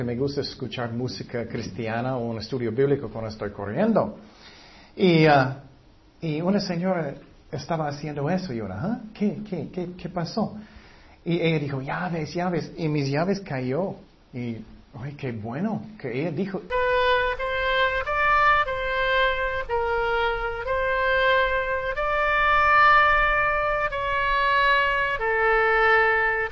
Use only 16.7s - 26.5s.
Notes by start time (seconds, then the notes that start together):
16.70 B4
17.38 C5
18.05 D5
18.65 C5
19.68 A#4
20.65 C5
21.95 D5
23.90 C#5
25.19 A4